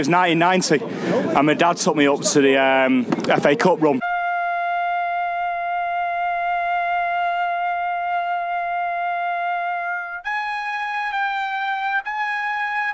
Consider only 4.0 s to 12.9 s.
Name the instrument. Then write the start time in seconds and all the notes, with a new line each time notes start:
trumpet
4.00 F5
10.24 G#5
11.12 G5
12.04 G#5